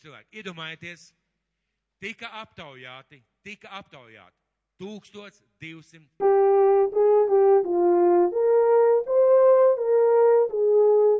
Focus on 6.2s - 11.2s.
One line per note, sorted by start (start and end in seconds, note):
6.20 6.91 G4
6.92 7.27 G#4
7.27 7.63 G4
7.64 8.32 F4
8.32 9.03 A#4
9.06 9.77 C5
9.77 10.48 A#4
10.49 11.20 G#4